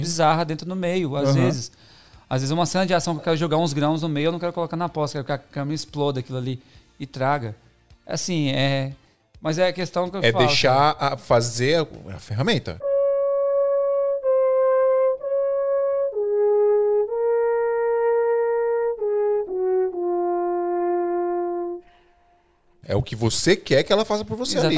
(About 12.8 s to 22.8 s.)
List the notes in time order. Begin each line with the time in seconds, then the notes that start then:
12.80 C#5
14.22 C5
15.20 C#5
16.12 G#4
17.07 A#4
18.98 G#4
19.47 F#4
19.92 F4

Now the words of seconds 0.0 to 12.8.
bizarra dentro no meio, às Aham. vezes. Às vezes uma cena de ação que eu quero jogar uns grãos no meio, eu não quero colocar na posta, eu quero que a câmera exploda aquilo ali e traga. Assim, é. Mas é a questão que eu É falo. deixar a fazer a, ferramenta.